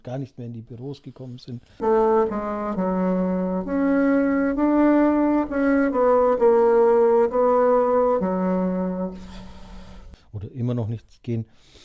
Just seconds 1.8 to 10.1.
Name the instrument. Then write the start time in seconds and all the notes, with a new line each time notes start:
bassoon
1.80 A3
2.30 G#3
2.75 F#3
3.64 C#4
4.55 D4
5.49 C#4
5.91 B3
6.38 A#3
7.29 B3
8.19 F#3